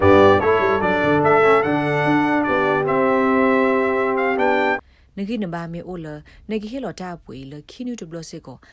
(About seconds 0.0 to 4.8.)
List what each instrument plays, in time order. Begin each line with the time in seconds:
0.00 tuba G2, trombone B3, horn G4, trumpet D5
0.39 tuba A3, trombone E4, horn A4, trumpet C#5
0.59 tuba G3
0.80 tuba F#3, trombone D4, trumpet D5
1.03 tuba D3
1.22 tuba A3, trumpet E5
1.43 trombone C#4
1.62 tuba D3, trombone D4, trumpet F#5
2.04 tuba D4
2.43 tuba B3, horn G4, trumpet D5
2.84 trombone C4, tuba C4, trumpet E5
4.17 trumpet F5
4.36 tuba B3, trombone D4, trumpet G5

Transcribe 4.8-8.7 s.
နဂိနဘာမေအိုလနဂိဟီလောတာပွေလခိနူတဘလစစ်ကို